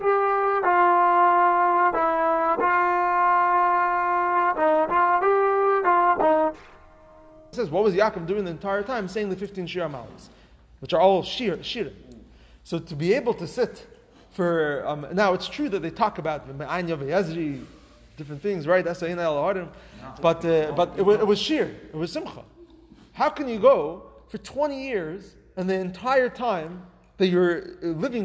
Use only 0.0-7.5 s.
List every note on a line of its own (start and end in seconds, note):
0.00 0.63 G4
0.63 1.93 F4
1.93 2.58 E4
2.60 4.55 F4
4.56 4.89 D#4
4.89 5.21 F4
5.21 5.84 G4
5.84 6.17 F4
6.20 6.53 D#4